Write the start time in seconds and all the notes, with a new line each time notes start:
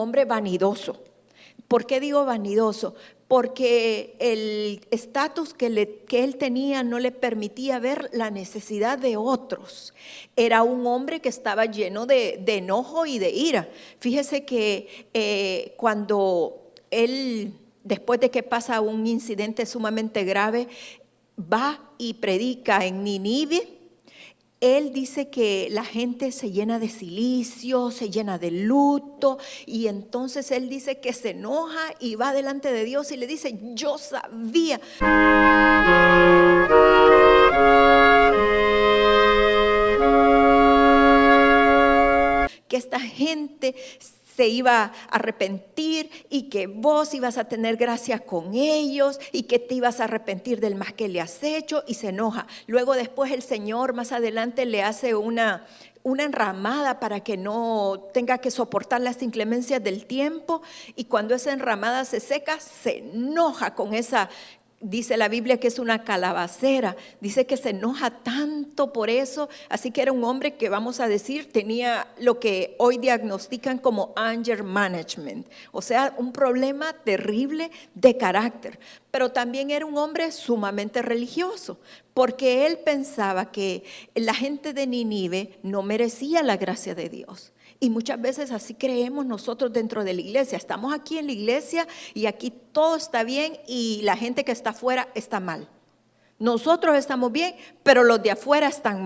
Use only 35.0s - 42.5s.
35.00 G#3 D#4 G#4 C5
35.83 F3 F4 C#5
36.66 D#3 F#4 A#4 D#5
37.10 C5
37.49 C#3 G#4 C#5 F5
38.31 G#3 C5 D#5
39.97 C#4 C#5 F5